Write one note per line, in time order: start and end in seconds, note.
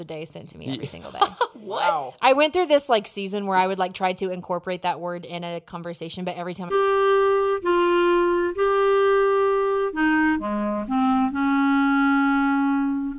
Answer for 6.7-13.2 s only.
6.70 7.62 G4
7.62 8.54 F4
8.55 9.93 G4
9.93 10.38 D#4
10.38 10.85 G#3
10.87 11.31 C4
11.31 13.15 C#4